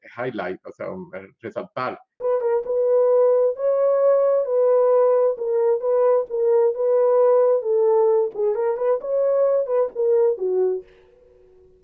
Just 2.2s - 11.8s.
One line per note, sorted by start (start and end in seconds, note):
2.20 2.40 B4
2.40 2.63 A#4
2.65 3.56 B4
3.56 4.45 C#5
4.45 5.36 B4
5.37 5.80 A#4
5.80 6.25 B4
6.29 6.74 A#4
6.74 7.62 B4
7.62 8.30 A4
8.34 8.55 G#4
8.55 8.77 A#4
8.77 8.99 B4
9.01 9.66 C#5
9.66 9.89 B4
9.95 10.37 A#4
10.37 10.83 F#4